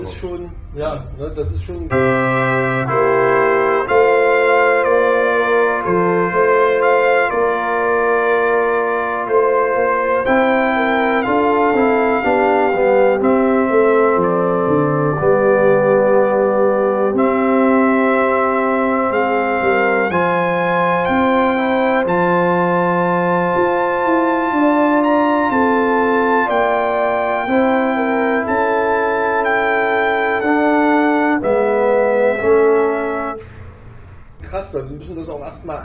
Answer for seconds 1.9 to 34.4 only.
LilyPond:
<<
  \new Staff \with { instrumentName = "trumpet" } { \time 4/4 \tempo 4 = 61 e''4 c''4 f''4 d''4 | c''4 f''8 d''2 c''8~ | c''8 g''4 f''2 e''8~ | e''8 d''2. e''8~ |
e''4. f''4 gis''4 g''8~ | g''8 a''2. ais''8 | a''4 g''2 a''4 | g''4 fis''4 e''2 | }
  \new Staff \with { instrumentName = "horn" } { \time 4/4 c''4 g'4 c''4. ais'8 | a'8 c''4 ais'2 c''8~ | c''4 ais'8 a'4 g'4. | a'4. g'2~ g'8~ |
g'4. gis'8 ais'8 c''4.~ | c''2. d''4 | a'4 d''4 c''8 ais'8 a'4~ | a'2 b'4 a'4 | }
  \new Staff \with { instrumentName = "trombone" } { \time 4/4 g'4 e'4 f'2~ | f'1~ | f'8 e'4 f'8 e'8 d'8 b8 c'8~ | c'4. b2 c'8~ |
c'2~ c'8 f'4. | e'8 f'2.~ f'8~ | f'2 e'2~ | e'4 d'4 b4 cis'4 | }
  \new Staff \with { instrumentName = "tuba" } { \time 4/4 c4 ais4 a4 ais4 | f8 a4 ais2 a8 | ais8 c'4 d'8 c'8 b8 g8 c'8 | a8 f8 d8 g2 c'8~ |
c'4. gis8 g8 f4 c'8~ | c'8 f4. f'8 e'8 d'4 | c'4 ais4 c'4 cis'4~ | cis'4 d'4 gis4 a4 | }
>>